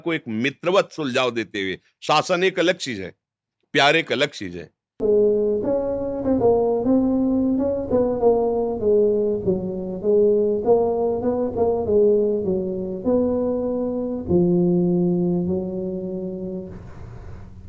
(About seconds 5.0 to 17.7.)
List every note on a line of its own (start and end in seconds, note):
5.00 5.61 G#3
5.63 6.23 C#4
6.24 6.39 C4
6.40 6.84 A#3
6.84 7.58 C4
7.58 7.88 C#4
7.91 8.20 B3
8.20 8.79 A#3
8.79 9.40 G#3
9.44 10.01 F#3
10.01 10.62 G#3
10.64 11.21 A#3
11.21 11.52 B3
11.56 11.85 A#3
11.85 12.44 G#3
12.44 13.04 F#3
13.04 14.25 B3
14.28 15.47 F3
15.47 16.68 F#3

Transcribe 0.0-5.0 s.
को एक मित्रवत सुलझाव देते हुए, शासन एक अलग चीज़ है, प्यार एक अलग चीज़ है।